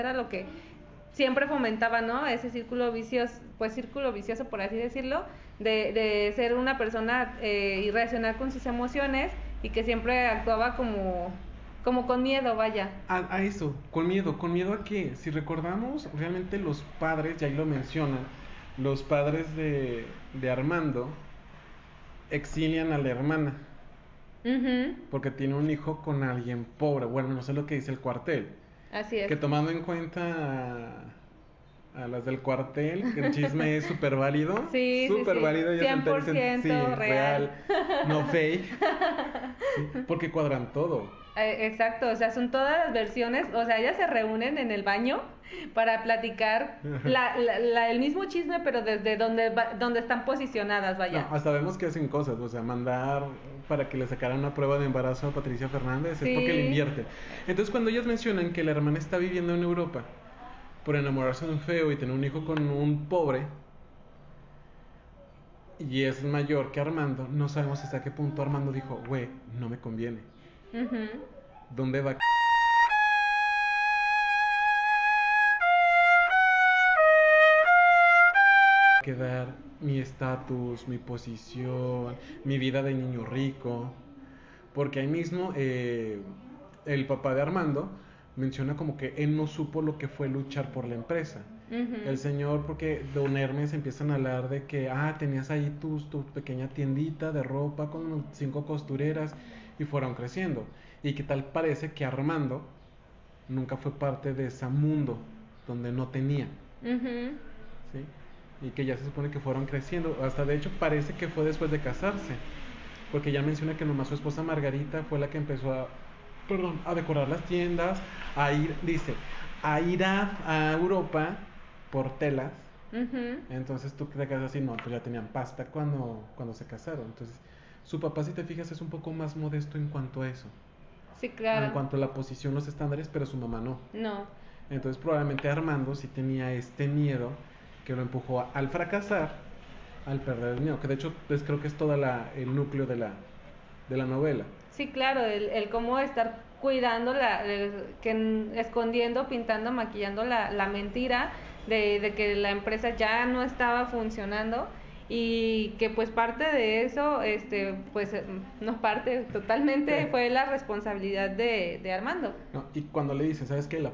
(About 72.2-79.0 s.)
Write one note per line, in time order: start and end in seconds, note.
72.20 72.88 A#5
72.89 75.60 G#5
75.60 76.28 F5
76.29 76.96 F#5
76.96 77.64 D#5
77.65 78.33 F5
78.34 79.01 G5